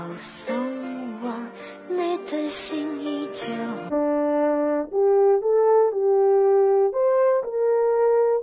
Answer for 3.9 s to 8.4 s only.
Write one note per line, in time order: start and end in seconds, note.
3.90 4.90 D4
4.91 5.41 G4
5.41 5.92 A4
5.92 6.93 G4
6.93 7.43 C5
7.43 8.43 A#4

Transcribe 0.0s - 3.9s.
诉我，你的心依旧